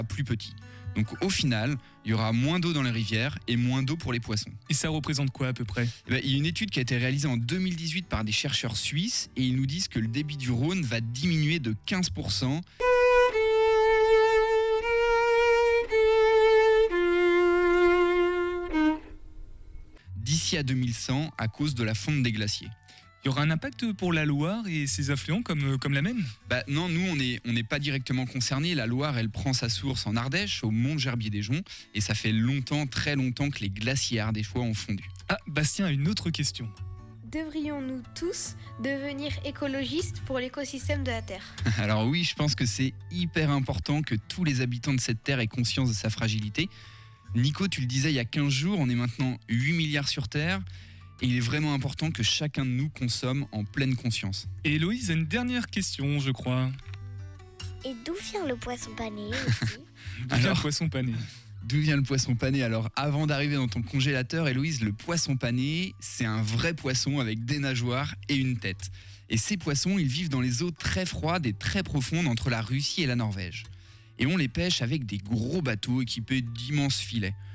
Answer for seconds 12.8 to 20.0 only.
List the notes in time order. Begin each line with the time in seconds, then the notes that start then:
12.80 B4
13.32 A4
14.81 A#4
15.90 A4
16.90 F4
18.71 D#4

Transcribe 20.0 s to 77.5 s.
d'ici à 2100 à cause de la fonte des glaciers. Il y aura un impact pour la Loire et ses affluents comme, euh, comme la Maine? Bah non, nous on n'est on n'est pas directement concernés. La Loire, elle prend sa source en Ardèche, au mont Gerbier des Joncs, et ça fait longtemps, très longtemps que les glaciers ardéchois ont fondu. Ah, Bastien a une autre question. Devrions-nous tous devenir écologistes pour l'écosystème de la Terre Alors oui, je pense que c'est hyper important que tous les habitants de cette terre aient conscience de sa fragilité. Nico, tu le disais il y a 15 jours, on est maintenant 8 milliards sur Terre, et il est vraiment important que chacun de nous consomme en pleine conscience. Et Héloïse a une dernière question, je crois. Et d'où vient le poisson pané aussi? D'où vient le poisson pané? D'où vient le poisson pané? Alors, avant d'arriver dans ton congélateur, Héloïse, le poisson pané, c'est un vrai poisson avec des nageoires et une tête. Et ces poissons, ils vivent dans les eaux très froides et très profondes entre la Russie et la Norvège. Et on les pêche avec des gros bateaux équipés d'immenses filets.